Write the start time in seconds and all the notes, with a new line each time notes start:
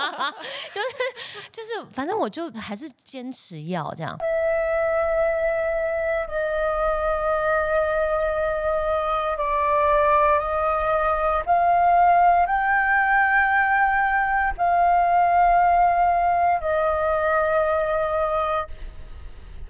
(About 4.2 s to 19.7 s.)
4.20 E5
6.27 D#5
9.37 D5
10.39 D#5
11.46 F5
12.46 G5
14.57 F5
16.60 D#5